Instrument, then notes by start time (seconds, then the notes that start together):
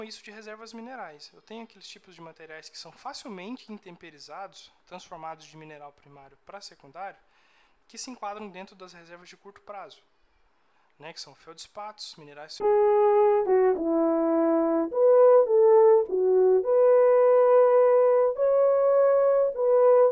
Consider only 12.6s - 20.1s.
horn
12.60 G#4
13.46 F#4
13.75 E4
14.91 B4
15.46 A4
16.09 F#4
16.63 B4
18.36 C#5
19.54 B4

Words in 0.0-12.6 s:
isso de reservas minerais. Eu tenho aqueles tipos de materiais que são facilmente intemperizados, transformados de mineral primário para secundário, que se enquadram dentro das reservas de curto prazo né, que são feldspatos, minerais